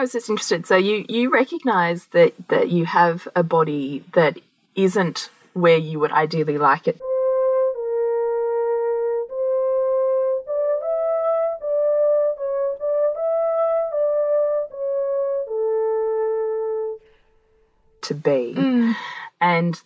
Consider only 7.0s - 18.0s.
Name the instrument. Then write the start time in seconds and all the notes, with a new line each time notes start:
horn
7.00 C5
7.74 A#4
9.29 C5
10.46 D5
10.81 E5
11.60 D5
12.37 C#5
12.79 D5
13.15 E5
13.92 D5
14.70 C#5
15.47 A4